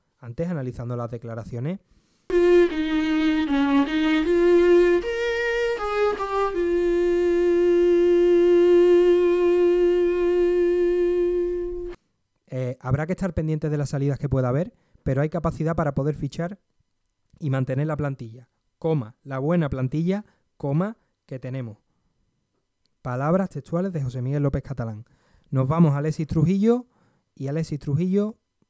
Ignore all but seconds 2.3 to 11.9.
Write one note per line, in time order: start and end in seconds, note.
2.30 2.68 F4
2.70 3.47 D#4
3.47 3.85 C#4
3.87 4.25 D#4
4.25 5.02 F4
5.02 5.78 A#4
5.78 6.16 G#4
6.18 6.54 G4
6.54 11.93 F4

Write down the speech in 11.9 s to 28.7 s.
eh, habrá que estar pendientes de las salidas que pueda haber, pero hay capacidad para poder fichar y mantener la plantilla. Coma, la buena plantilla, que tenemos. Palabras textuales de José Miguel López Catalán. Nos vamos a Alexis Trujillo y Alexis Trujillo